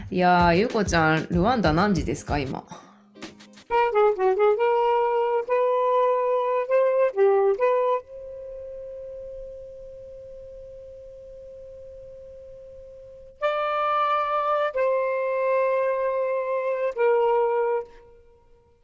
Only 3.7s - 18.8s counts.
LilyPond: \new Staff \with { instrumentName = "saxophone" } { \time 4/4 \tempo 4 = 136 ais'8 gis'8 fis'8 gis'8 ais'2 | b'2~ b'8. c''4 g'16~ | g'8. b'4 c''2~ c''16~ | c''1~ |
c''1~ | c''2 d''2~ | d''4 c''2.~ | c''2 ais'2 | }